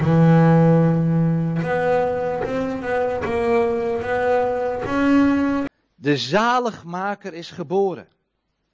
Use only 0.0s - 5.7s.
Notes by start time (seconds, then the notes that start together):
0.00 E3
1.62 B3
2.43 C4
2.82 B3
3.24 A#3
4.02 B3
4.85 C#4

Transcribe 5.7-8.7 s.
de zaligmaker is geboren.